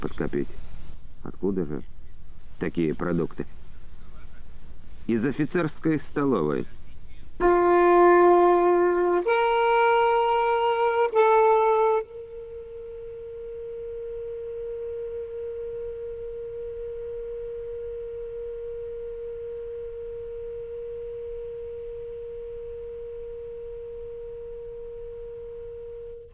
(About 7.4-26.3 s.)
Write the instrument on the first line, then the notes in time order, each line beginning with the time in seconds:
saxophone
7.40 F4
9.25 A#4
11.12 A4
12.02 A#4